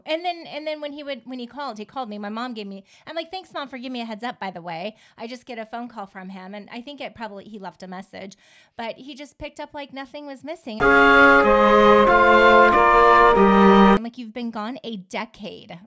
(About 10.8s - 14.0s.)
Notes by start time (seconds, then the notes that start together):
10.80 C#4 G#4 C#5 F5
11.43 G#3 C5 D#5
12.06 A3 F4 F5
12.71 A#3 A#4 D5
13.35 G3 G4 D#5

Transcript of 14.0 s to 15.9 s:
I'm like, you've been gone a decade.